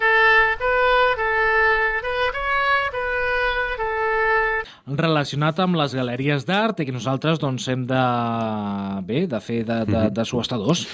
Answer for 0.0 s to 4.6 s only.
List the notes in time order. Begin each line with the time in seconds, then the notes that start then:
0.00 A4
0.60 B4
1.17 A4
2.02 B4
2.33 C#5
2.93 B4
3.78 A4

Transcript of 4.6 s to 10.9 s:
relacionat amb les galeries d'art i que nosaltres doncs, hem de, bé, de fer de, de, de subhastadors.